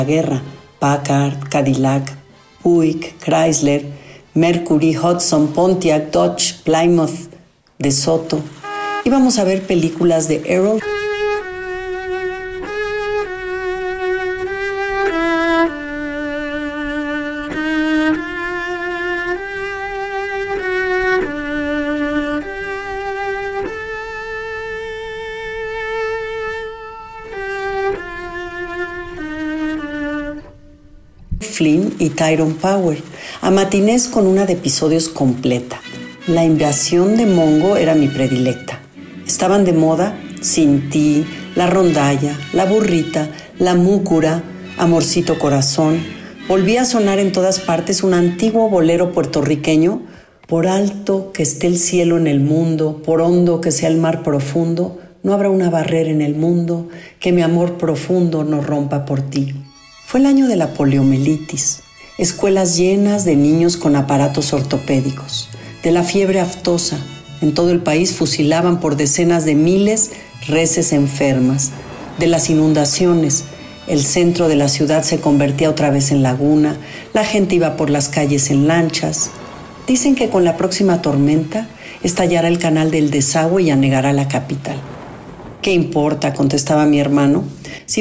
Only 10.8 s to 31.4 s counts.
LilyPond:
\new Staff \with { instrumentName = "cello" } { \time 4/4 \tempo 4 = 98 gis'4 fis'2 gis'4 | fis'2 g'4 e'4 | d'2. dis'4 | f'2 g'2 |
fis'4 d'2 g'4~ | g'4 a'2.~ | a'2. g'4 | f'2 dis'4 d'4 | }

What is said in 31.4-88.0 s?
Flynn y Tyrone Power, a matinés con una de episodios completa. La invasión de Mongo era mi predilecta. Estaban de moda Sin ti, La rondalla, La burrita, La múcura, Amorcito corazón. Volvía a sonar en todas partes un antiguo bolero puertorriqueño. Por alto que esté el cielo en el mundo, por hondo que sea el mar profundo, no habrá una barrera en el mundo que mi amor profundo no rompa por ti. Fue el año de la poliomielitis, escuelas llenas de niños con aparatos ortopédicos, de la fiebre aftosa, en todo el país fusilaban por decenas de miles reses enfermas. De las inundaciones, el centro de la ciudad se convertía otra vez en laguna, la gente iba por las calles en lanchas. Dicen que con la próxima tormenta estallará el canal del desagüe y anegará la capital. ¿Qué importa? contestaba mi hermano. Si